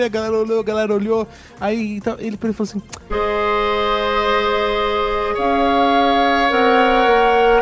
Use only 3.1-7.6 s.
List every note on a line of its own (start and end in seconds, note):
3.10 5.35 G#3
3.10 6.49 G#4
3.10 5.34 C5
3.10 5.37 D#5
5.34 6.50 C#4
5.34 7.60 C#5
5.34 6.50 F5
6.49 7.06 C4
6.49 7.62 A#4
6.49 7.62 F#5
7.06 7.62 A#3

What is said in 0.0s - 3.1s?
A galera olhou, a galera olhou. Aí então, ele falou assim: